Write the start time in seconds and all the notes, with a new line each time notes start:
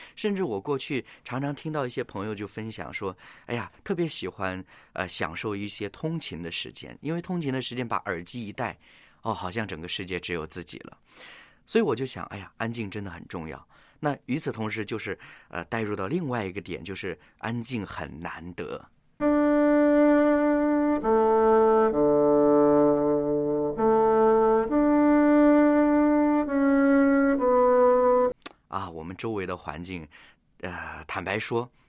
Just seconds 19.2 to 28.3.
19.20 D4
21.03 A3
21.91 D3
23.76 A3
24.68 D4
26.46 C#4
27.37 B3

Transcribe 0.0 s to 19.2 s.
甚至我过去常常听到一些朋友就分享说，哎呀，特别喜欢呃享受一些通勤的时间，因为通勤的时间把耳机一戴，哦，好像整个世界只有自己了。所以我就想，哎呀，安静真的很重要。那与此同时，就是呃带入到另外一个点，就是安静很难得。